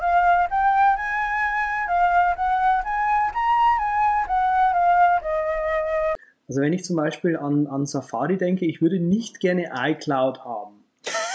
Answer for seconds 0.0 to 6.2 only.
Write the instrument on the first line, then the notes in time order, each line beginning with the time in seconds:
flute
0.00 F5
0.50 G5
0.96 G#5
1.87 F5
2.35 F#5
2.83 G#5
3.33 A#5
3.78 G#5
4.27 F#5
4.73 F5
5.21 D#5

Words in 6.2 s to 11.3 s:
Also wenn ich zum Beispiel an, an Safari denke, ich würde nicht gerne iCloud haben